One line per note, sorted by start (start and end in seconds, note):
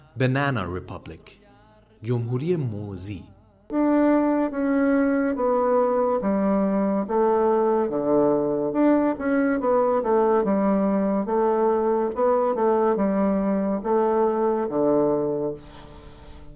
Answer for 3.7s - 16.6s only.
3.70 4.51 D4
4.51 5.35 C#4
5.35 6.20 B3
6.21 7.06 G3
7.07 7.89 A3
7.89 8.72 D3
8.72 9.14 D4
9.18 9.60 C#4
9.60 10.02 B3
10.02 10.44 A3
10.44 11.25 G3
11.25 12.10 A3
12.15 12.55 B3
12.55 12.96 A3
12.96 13.80 G3
13.83 14.67 A3
14.69 15.53 D3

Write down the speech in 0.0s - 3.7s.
banana republic جمهوری موزی.